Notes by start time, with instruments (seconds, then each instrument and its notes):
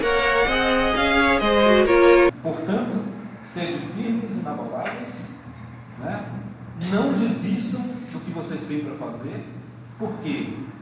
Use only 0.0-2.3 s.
0.00 cello A#3, viola A#4, violin C#5 F#5
0.47 cello C4, viola G#4, violin D#5
0.95 cello C#4, violin F5
1.16 violin C#5
1.39 cello G#3, violin C5 D#5
1.65 viola F#4
1.85 cello A#3, viola F4, violin A#4 C#5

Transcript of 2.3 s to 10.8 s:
Portanto, sede firmes e inabaláveis, né? não desistam do que vocês têm para fazer, porque